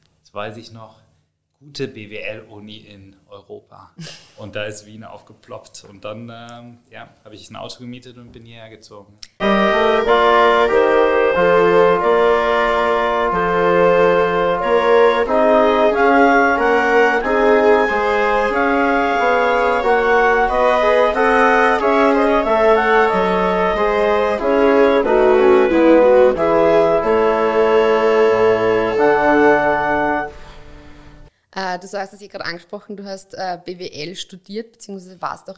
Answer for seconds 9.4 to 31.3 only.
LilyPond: <<
  \new Staff \with { instrumentName = "clarinet" } { \time 4/4 \tempo 4 = 92 dis''4 d''4 c''2 | d''2 c''2 | cis''4 dis''4 f''4 fis''4 | gis''2 f''2 |
fis''4 dis''4 fis''4 e''8 dis''8 | e''8 fis''8 dis''2 cis''4 | b'2 e''4 cis''4~ | cis''2 fis''2 | }
  \new Staff \with { instrumentName = "viola" } { \time 4/4 ais'2. a'4 | ais'2 a'2 | ais'4 gis'2 ais'4 | gis'4 c''4 cis''2~ |
cis''4 b'4 dis''4 cis''8 c''16 cis''16~ | cis''2 c''4 gis'4 | fis'4 e'8 fis'8 gis'4 a'4~ | a'1 | }
  \new Staff \with { instrumentName = "trombone" } { \time 4/4 g'4 f'4 g'4 f'4~ | f'1~ | f'4 dis'4 cis'2 | dis'4 gis'2. |
fis'4. gis'8 a'4 gis'4 | a'2 gis'4 e'4 | dis'8 cis'8 b4 e'2~ | e'2 d'2 | }
  \new Staff \with { instrumentName = "bassoon" } { \time 4/4 g8 a8 ais4 dis4 f4 | ais2 f2 | ais4 c'4 cis'4 ais4 | c'4 gis4 cis'4 b4 |
ais4 b4 c'4 cis'4 | a4 fis4 gis4 cis'4 | a4 gis4 e4 a4~ | a4 a,4 d2 | }
>>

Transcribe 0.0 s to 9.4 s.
das weiß ich noch, gute BWL-Uni in Europa. Und da ist Wien aufgeploppt. Und dann ähm, ja, habe ich ein Auto gemietet und bin hierher gezogen.